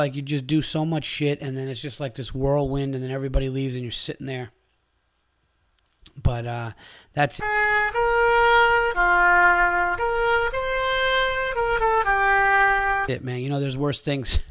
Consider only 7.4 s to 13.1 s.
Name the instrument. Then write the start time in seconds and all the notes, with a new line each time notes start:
oboe
7.40 G#4
7.93 A#4
8.94 F4
9.98 A#4
10.52 C5
11.55 A#4
11.79 A4
12.04 G4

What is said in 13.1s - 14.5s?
it, man. You know, there's worse things.